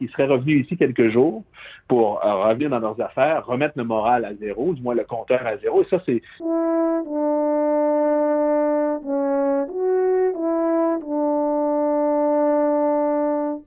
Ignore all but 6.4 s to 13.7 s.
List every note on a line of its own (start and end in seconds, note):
6.40 7.04 E4
7.04 9.01 D4
9.01 9.67 C#4
9.68 10.34 F#4
10.34 11.00 E4
11.00 13.64 D4